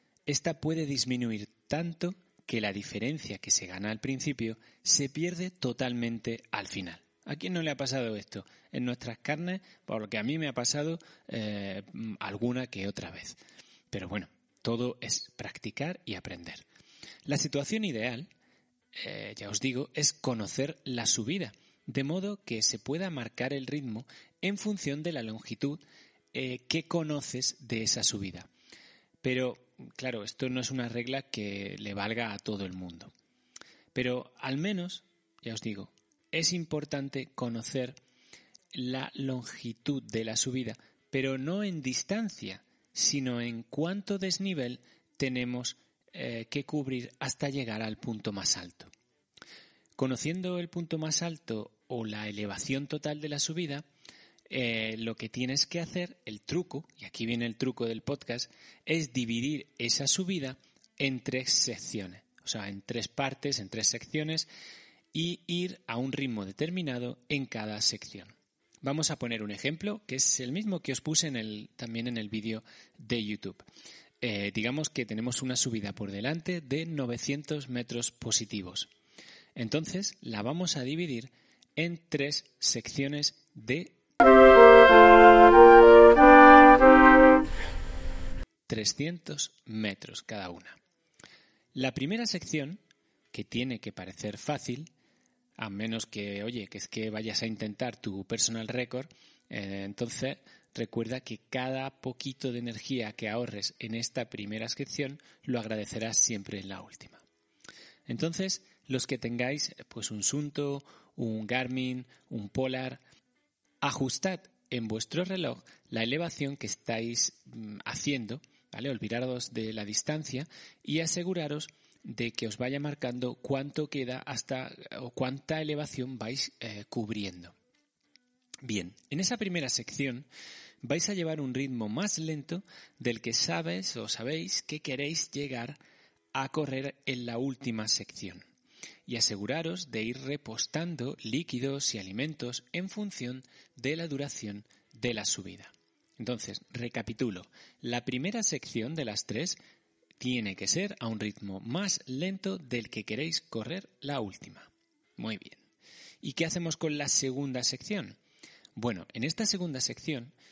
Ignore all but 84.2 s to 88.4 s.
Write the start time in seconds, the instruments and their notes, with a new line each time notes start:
84.20 bassoon C4, clarinet G4, oboe C5, flute E5
84.54 bassoon A#3
84.86 bassoon A3, clarinet F4, flute F5
85.51 bassoon A#3, oboe A#4, flute G5
85.82 flute D5
86.14 bassoon B3, clarinet D4, oboe D5, flute G5
86.78 bassoon C4, clarinet D#4, oboe G4, flute C5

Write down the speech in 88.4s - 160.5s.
300 metros cada una. La primera sección, que tiene que parecer fácil, a menos que, oye, que es que vayas a intentar tu personal record, eh, entonces recuerda que cada poquito de energía que ahorres en esta primera sección lo agradecerás siempre en la última. Entonces, los que tengáis pues un Sunto, un Garmin, un Polar, ajustad en vuestro reloj la elevación que estáis mm, haciendo, ¿vale? Olvidaros de la distancia y aseguraros de que os vaya marcando cuánto queda hasta o cuánta elevación vais eh, cubriendo. Bien, en esa primera sección vais a llevar un ritmo más lento del que sabes o sabéis que queréis llegar a correr en la última sección y aseguraros de ir repostando líquidos y alimentos en función de la duración de la subida. Entonces, recapitulo. La primera sección de las tres tiene que ser a un ritmo más lento del que queréis correr la última. Muy bien. ¿Y qué hacemos con la segunda sección? Bueno, en esta segunda sección